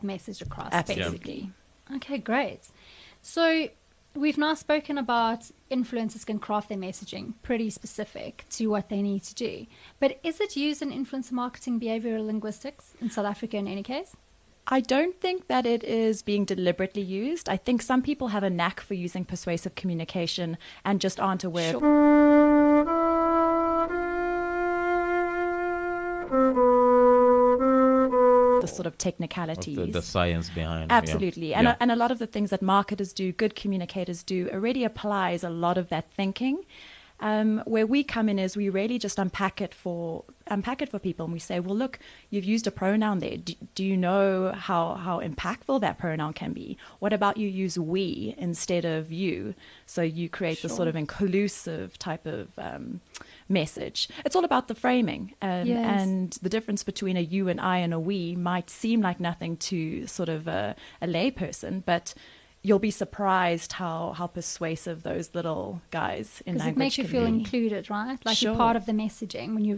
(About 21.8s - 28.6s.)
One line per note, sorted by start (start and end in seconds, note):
21.80 22.85 D4
22.85 23.88 E4
23.88 26.25 F4
26.30 26.53 C4
26.53 27.58 B3
27.58 28.09 C4
28.09 28.61 B3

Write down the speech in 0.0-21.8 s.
message across. Absolutely. Basically. Okay, great. So we've now spoken about influencers can craft their messaging pretty specific to what they need to do. But is it used in influencer marketing behavioral linguistics in South Africa in any case? I don't think that it is being deliberately used. I think some people have a knack for using persuasive communication and just aren't aware of